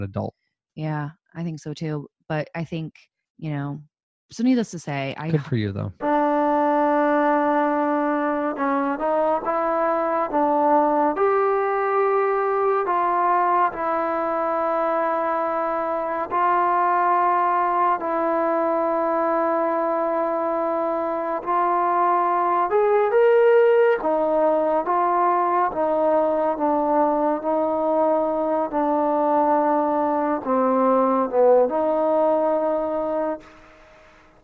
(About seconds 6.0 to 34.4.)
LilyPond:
\new Staff \with { instrumentName = "trombone" } { \time 4/4 \tempo 4 = 70 d'2. cis'8 dis'8 | e'4 d'4 g'2 | f'4 e'2. | f'2 e'2~ |
e'2 f'4. gis'8 | ais'4 dis'4 f'4 dis'4 | d'4 dis'4. d'4.~ | d'8 c'4 b8 dis'2 | }